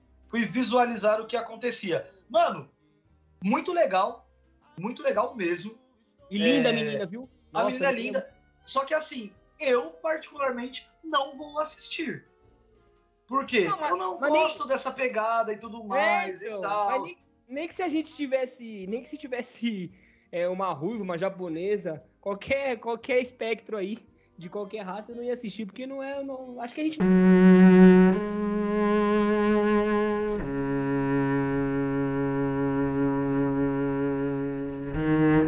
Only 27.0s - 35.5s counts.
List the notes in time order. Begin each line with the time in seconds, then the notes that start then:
27.00 F#3
28.13 G#3
30.41 C#3
34.94 D#3